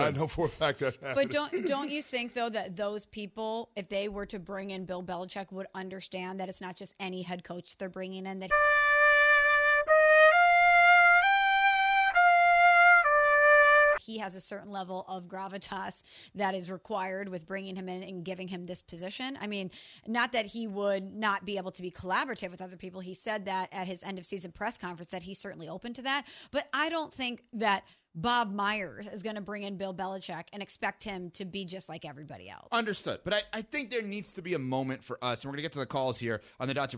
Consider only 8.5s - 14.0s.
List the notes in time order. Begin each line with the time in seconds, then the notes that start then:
8.50 D5
9.87 D#5
10.31 F5
11.21 G5
12.14 F5
13.04 D5